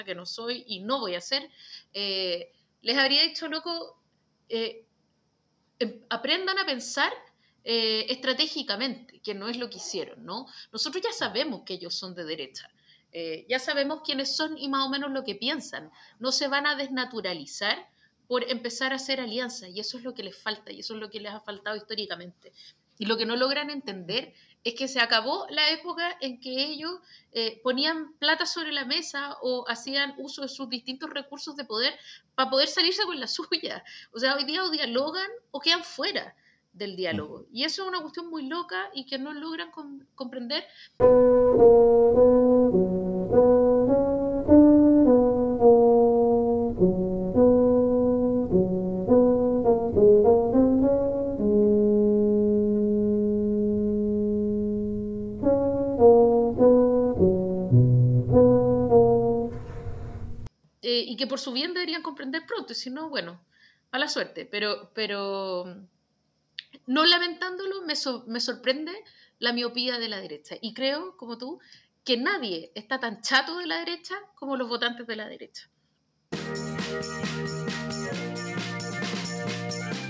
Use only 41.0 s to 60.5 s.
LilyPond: \new Staff \with { instrumentName = "tuba" } { \time 4/4 \tempo 4 = 104 b4 ais4 b4 fis4 | b4 cis'4 d'4 b4 | ais2 fis4 b4~ | b4 fis4 b4 ais8 gis8 |
ais8 c'8 cis'4 gis2~ | gis1~ | gis4 cis'4 ais4 b4 | fis4 b,4 b4 ais4 | }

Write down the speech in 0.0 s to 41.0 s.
que no soy y no voy a hacer, eh, les habría dicho, loco, eh, em, aprendan a pensar estratégicamente, que no es lo que hicieron, ¿no? Nosotros ya sabemos que ellos son de derecha. ya sabemos quiénes son y más o menos lo que piensan. No se van a desnaturalizar por empezar a hacer alianzas y eso es lo que les falta y eso es lo que les ha faltado históricamente. Y lo que no logran entender es que se acabó la época en que ellos eh, ponían plata sobre la mesa o hacían uso de sus distintos recursos de poder para poder salirse con la suya. O sea, hoy día o dialogan o quedan fuera del diálogo. Y eso es una cuestión muy loca y que no logran comprender